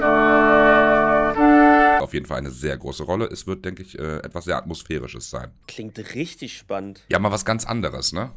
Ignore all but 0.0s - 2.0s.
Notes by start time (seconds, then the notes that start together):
0.00 D3 A3 F#4 D5
1.34 D4 A4 F#5